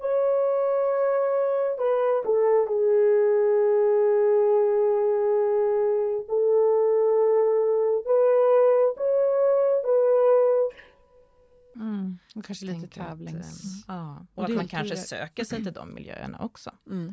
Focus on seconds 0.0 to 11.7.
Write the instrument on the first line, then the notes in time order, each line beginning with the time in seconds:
horn
0.00 C#5
1.77 B4
2.24 A4
2.67 G#4
6.28 A4
8.05 B4
8.96 C#5
9.83 B4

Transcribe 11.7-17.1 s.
Mm. Och kanske lite tävlings... Att, mm. ja. Och, och att man kanske det... söker sig till de miljöerna också. Mm.